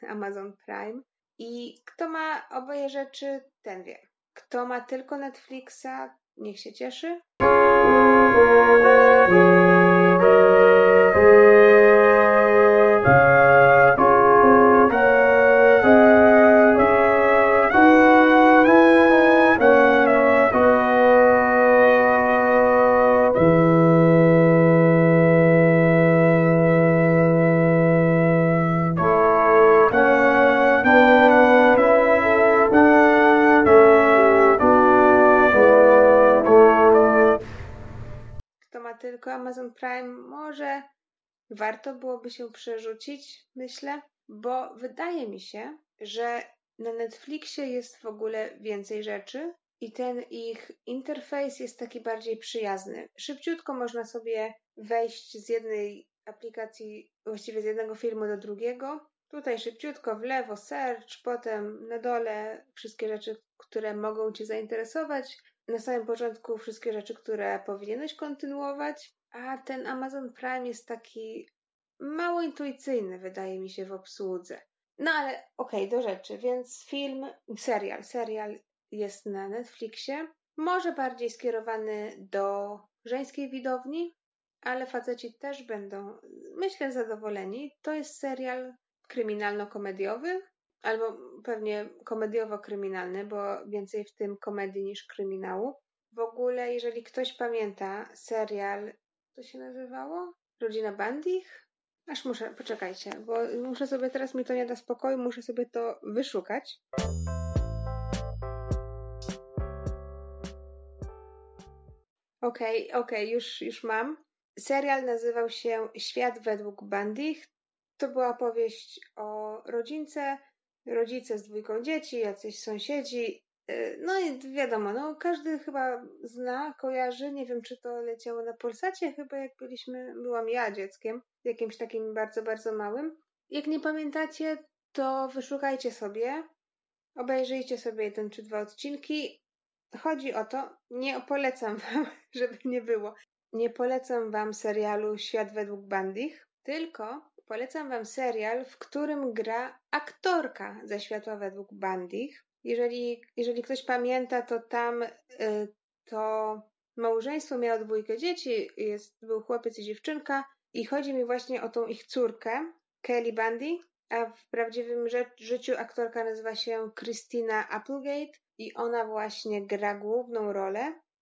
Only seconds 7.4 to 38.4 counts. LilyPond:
<<
  \new Staff \with { instrumentName = "trumpet" } { \time 4/4 \tempo 4 = 64 cis''2. dis''4~ | dis''2 f''4 cis''4 | fis''2 e''4 fis''4 | gis''4 fis''8 e''8 dis''2~ |
dis''4 e''2.~ | e''2. cis''4 | fis''4 g''8 fis''8 e''4 fis''4 | e''4 d''2 cis''8 d''8 | }
  \new Staff \with { instrumentName = "horn" } { \time 4/4 gis'4 ais'8 c''8 cis''2 | c''2 cis''4 gis'4 | cis''4 dis''4 cis''4 b'4~ | b'4 cis''4 b'2~ |
b'1~ | b'2. a'4 | cis''4 b'4. a'4.~ | a'8 g'8 fis'4 e'2 | }
  \new Staff \with { instrumentName = "trombone" } { \time 4/4 f'4. fis'8 gis'4 ais'4 | gis'2. f'4 | ais'4 gis'2 fis'4 | e'8 dis'8 cis'4 fis'2~ |
fis'4 gis'2.~ | gis'2. e'4 | cis'4 d'4 e'4 d'4 | cis'4 d'4 b4 a4 | }
  \new Staff \with { instrumentName = "tuba" } { \time 4/4 cis'8 c'8 ais4 f4 fis4 | gis2 cis4 cis'8 c'8 | ais4 c'4 cis'4 dis'4 | e'4 ais4 b2~ |
b4 e2.~ | e2. a4 | ais4 b4 cis'4 d'4 | a4 b4 gis4 a4 | }
>>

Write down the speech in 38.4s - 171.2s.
Kto ma tylko Amazon Prime, może warto byłoby się przerzucić, myślę, bo wydaje mi się, że na Netflixie jest w ogóle więcej rzeczy i ten ich interfejs jest taki bardziej przyjazny. Szybciutko można sobie wejść z jednej aplikacji, właściwie z jednego filmu do drugiego. Tutaj szybciutko w lewo search, potem na dole wszystkie rzeczy, które mogą Cię zainteresować. Na samym początku wszystkie rzeczy, które powinieneś kontynuować. A ten Amazon Prime jest taki mało intuicyjny, wydaje mi się, w obsłudze. No ale okej, okay, do rzeczy. Więc film, serial. Serial jest na Netflixie. Może bardziej skierowany do żeńskiej widowni, ale faceci też będą, myślę, zadowoleni. To jest serial kryminalno-komediowy, albo pewnie komediowo-kryminalny, bo więcej w tym komedii niż kryminału. W ogóle, jeżeli ktoś pamięta serial, to się nazywało? Rodzina Bandich? Aż muszę, poczekajcie, bo muszę sobie, teraz mi to nie da spokoju, muszę sobie to wyszukać. Okej, okay, okej, okay, już, już mam. Serial nazywał się Świat według Bandich. To była powieść o rodzince, rodzice z dwójką dzieci, jacyś sąsiedzi. Y, no i wiadomo, no każdy chyba zna, kojarzy. Nie wiem, czy to leciało na Polsacie, chyba jak byliśmy, byłam ja dzieckiem, jakimś takim bardzo, bardzo małym. Jak nie pamiętacie, to wyszukajcie sobie, obejrzyjcie sobie jeden czy dwa odcinki. Chodzi o to, nie polecam wam, żeby nie było, nie polecam wam serialu Świat według Bandich, tylko polecam Wam serial, w którym gra aktorka ze światła według Bandich. Jeżeli, jeżeli ktoś pamięta, to tam y, to małżeństwo miało dwójkę dzieci, jest, był chłopiec i dziewczynka i chodzi mi właśnie o tą ich córkę, Kelly Bundy, a w prawdziwym życiu aktorka nazywa się Christina Applegate i ona właśnie gra główną rolę